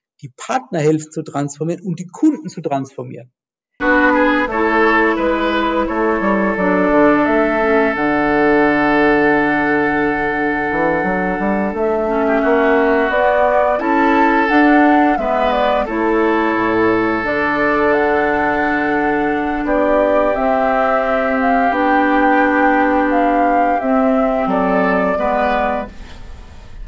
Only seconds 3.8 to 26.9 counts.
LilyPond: <<
  \new Staff \with { instrumentName = "flute" } { \time 4/4 \tempo 4 = 87 b'4 cis''4 b'4 cis''4 | d''4 e''4 fis''2~ | fis''2.~ fis''8 e''8~ | e''4. d''4 a''4 fis''8~ |
fis''8 e''8 d''8 cis''2 d''8~ | d''8 fis''2~ fis''8 d''4 | e''4. f''8 g''2 | f''4 e''4 d''2 | }
  \new Staff \with { instrumentName = "oboe" } { \time 4/4 fis'8 gis'8 a'4 b'4 a'4~ | a'1~ | a'1~ | a'16 g'16 fis'2 a'4.~ |
a'8 b'4 a'2~ a'8~ | a'2. g'4~ | g'1~ | g'2 a'4 b'4 | }
  \new Staff \with { instrumentName = "clarinet" } { \time 4/4 d'4 e'2. | d'4. cis'8 d'2~ | d'1 | cis'4. b4 e'4 d'8~ |
d'8 b4 e'2 d'8~ | d'1 | c'2 d'2~ | d'4 c'2 b4 | }
  \new Staff \with { instrumentName = "bassoon" } { \time 4/4 b4 a4 gis4 a8 g8 | fis8 d8 a4 d2~ | d2 e8 fis8 g8 a8~ | a8 ais4 b4 cis'4 d'8~ |
d'8 gis4 a4 a,4 d8~ | d2. b4 | c'2 b2~ | b4 c'4 fis4 gis4 | }
>>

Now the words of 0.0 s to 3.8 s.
die Partner helfen zu transformieren und die Kunden zu transformieren.